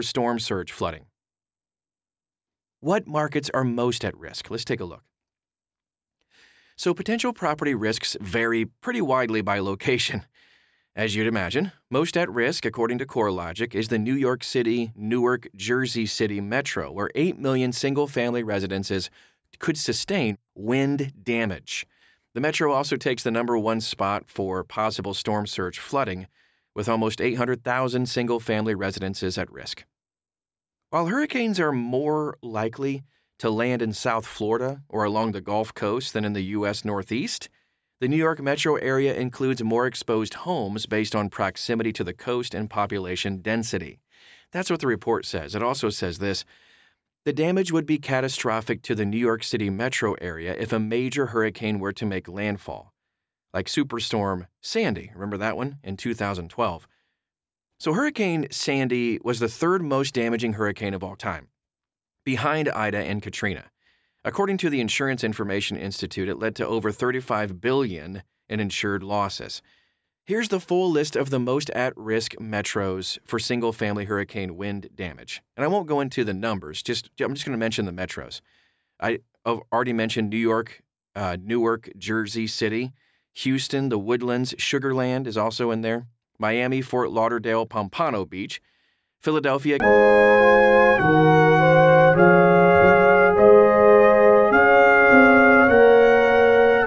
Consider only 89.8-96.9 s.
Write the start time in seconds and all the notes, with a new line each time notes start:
89.80 G#3 D#4 C5 G#5
90.39 F4
90.97 D#3 F#4 A#4 F#5
91.59 C5
92.14 F3 G#4 C#5 F5
92.81 F#3
93.34 G#3 C5 D#5
94.51 C#4 C#5 F5
95.11 C4
95.68 A#3 A#4 F#5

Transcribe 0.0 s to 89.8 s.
storm surge flooding. What markets are most at risk? Let's take a look. So, potential property risks vary pretty widely by location. As you'd imagine, most at risk, according to CoreLogic, is the New York City, Newark, Jersey City metro, where 8 million single family residences could sustain wind damage. The metro also takes the number one spot for possible storm surge flooding, with almost 800,000 single family residences at risk. While hurricanes are more likely to land in South Florida or along the Gulf Coast than in the U.S. Northeast, the New York metro area includes more exposed homes based on proximity to the coast and population density. That's what the report says. It also says this the damage would be catastrophic to the New York City metro area if a major hurricane were to make landfall, like Superstorm Sandy. Remember that one in 2012? So, Hurricane Sandy was the third most damaging hurricane of all time, behind Ida and Katrina. According to the Insurance Information Institute, it led to over 35 billion in insured losses. Here's the full list of the most at risk metros for single family hurricane wind damage. And I won't go into the numbers, just I'm just going to mention the metros. I have already mentioned New York, uh, Newark, Jersey City, Houston, the Woodlands, Sugarland is also in there, Miami, Fort Lauderdale, Pompano Beach, Philadelphia,